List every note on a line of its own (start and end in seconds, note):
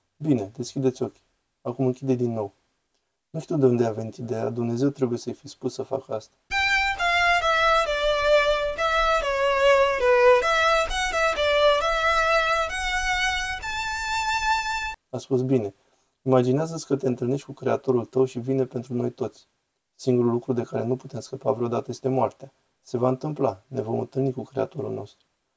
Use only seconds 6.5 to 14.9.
6.50 6.95 G5
6.98 7.41 F5
7.41 7.85 E5
7.85 8.76 D5
8.77 9.21 E5
9.21 10.00 C#5
10.00 10.41 B4
10.41 10.87 E5
10.90 11.12 F#5
11.12 11.35 E5
11.36 11.80 D5
11.80 12.69 E5
12.69 13.59 F#5
13.62 14.94 A5